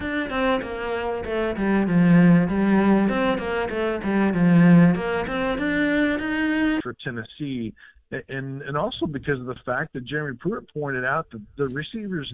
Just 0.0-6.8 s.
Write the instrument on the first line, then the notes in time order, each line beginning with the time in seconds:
cello
0.00 D4
0.30 C4
0.62 A#3
1.25 A3
1.56 G3
1.87 F3
2.47 G3
3.08 C4
3.37 A#3
3.69 A3
4.03 G3
4.33 F3
4.95 A#3
5.27 C4
5.58 D4
6.19 D#4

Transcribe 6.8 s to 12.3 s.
for Tennessee. And and also because of the fact that Jeremy Pruitt pointed out that the receivers